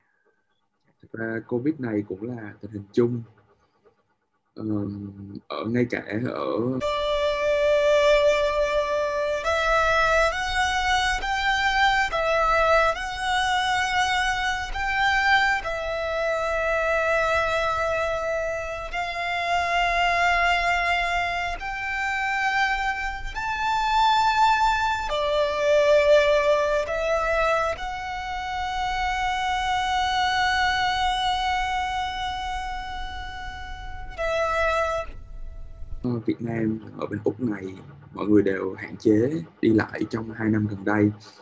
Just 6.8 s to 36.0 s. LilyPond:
\new Staff \with { instrumentName = "violin" } { \time 4/4 \tempo 4 = 68 d''2. e''4 | fis''4 g''4 e''4 fis''4~ | fis''4 g''4 e''2~ | e''4.~ e''16 f''2~ f''16~ |
f''8. g''2 a''4~ a''16~ | a''8. d''2 e''4 fis''16~ | fis''1~ | fis''2. e''4 | }